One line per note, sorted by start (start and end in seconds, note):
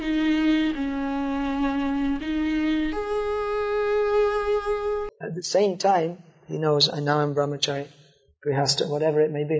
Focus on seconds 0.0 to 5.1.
0.00 0.72 D#4
0.74 2.19 C#4
2.20 2.92 D#4
2.92 5.09 G#4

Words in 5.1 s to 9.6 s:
At the same time, he knows I now am Brahmachari, Grihastha, whatever it may be.